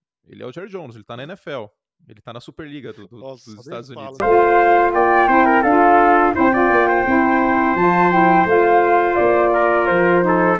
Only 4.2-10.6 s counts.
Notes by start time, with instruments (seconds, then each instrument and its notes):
4.20 tuba A3, saxophone F4, trumpet C5, flute F5
4.93 tuba A#3, trumpet D5, flute G5
5.27 tuba C4, saxophone E4, trumpet C5
5.45 trumpet A#4
5.62 tuba D4, saxophone F4, trumpet A4, flute F5
6.32 tuba C4, saxophone E4, trumpet C5, flute G5
6.51 saxophone F4, trumpet D5
6.69 tuba A#3
6.89 trumpet C5
7.05 tuba C4, saxophone E4
7.74 tuba F3, saxophone F4, flute A5
8.11 saxophone E4, flute G5
8.45 tuba A3, saxophone F4, flute F5
9.15 tuba A#3, flute D5
9.53 trumpet A#4
9.86 tuba F3, flute C5
10.21 saxophone D#4, trumpet A4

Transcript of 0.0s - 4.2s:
Ele é o Jerry Jones, ele tá na NFL. Ele tá na Superliga do, do, Nossa, dos Estados Unidos.